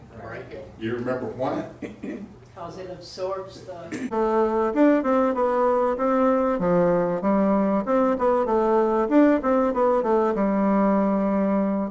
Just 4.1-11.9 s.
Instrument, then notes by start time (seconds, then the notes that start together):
bassoon
4.10 A3
4.74 D4
5.03 C4
5.34 B3
5.97 C4
6.59 F3
7.21 G3
7.85 C4
8.18 B3
8.45 A3
9.09 D4
9.42 C4
9.73 B3
10.02 A3
10.34 G3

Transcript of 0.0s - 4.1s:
Break it, you remember why? Cause it absorbs the,